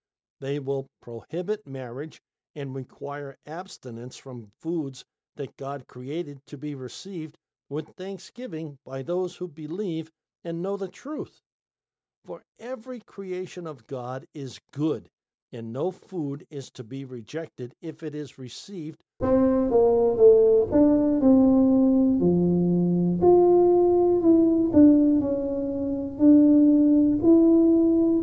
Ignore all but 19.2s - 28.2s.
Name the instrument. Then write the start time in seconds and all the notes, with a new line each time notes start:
tuba
19.21 C4
19.70 A#3
20.17 A3
20.71 D4
21.20 C4
22.20 F3
23.21 F4
24.20 E4
24.73 D4
25.20 C#4
26.19 D4
27.22 E4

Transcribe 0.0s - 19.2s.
They will prohibit marriage and require abstinence from foods that God created to be received with thanksgiving by those who believe and know the truth. For every creation of God is good, and no food is to be rejected if it is received